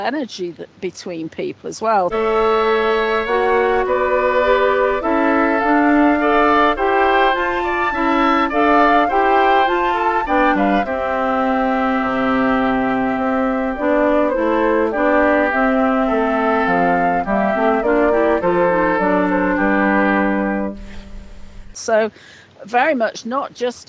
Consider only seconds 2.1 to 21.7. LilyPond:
<<
  \new Staff \with { instrumentName = "flute" } { \time 4/4 \tempo 4 = 103 e''2 fis''4 d''4~ | d''4 e''4 f''2 | g''4 a''2 f''4 | g''4 a''4 g''8 f''8 e''4~ |
e''1 | d''4 c''4 d''4 e''4~ | e''4 f''4 e''4 d''4 | c''4 d''8 c''8 b'2 | }
  \new Staff \with { instrumentName = "oboe" } { \time 4/4 cis''2. b'4~ | b'4 a'2 d''4 | c''4. d''8 e''4 d''4 | c''4. a'8 d''8 b'8 g'4~ |
g'1~ | g'4 a'4 g'2 | a'2 g'4 f'8 g'8 | a'2 g'2 | }
  \new Staff \with { instrumentName = "clarinet" } { \time 4/4 a'2 fis'2 | g'4 e'4 d'4 a'4 | g'4 f'4 e'4 a'4 | g'4 f'4 d'4 c'4~ |
c'1 | d'4 e'4 d'4 c'4~ | c'2 ais8 c'8 d'8 e'8 | f'8 dis'8 d'2. | }
  \new Staff \with { instrumentName = "bassoon" } { \time 4/4 a2 ais4 b4~ | b4 cis'4 d'2 | e'4 f'4 cis'4 d'4 | e'4 f'4 b8 g8 c'4~ |
c'4 c2 c'4 | b4 a4 b4 c'4 | a4 f4 g8 a8 ais4 | f4 fis4 g2 | }
>>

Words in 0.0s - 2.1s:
energy that, between people as well.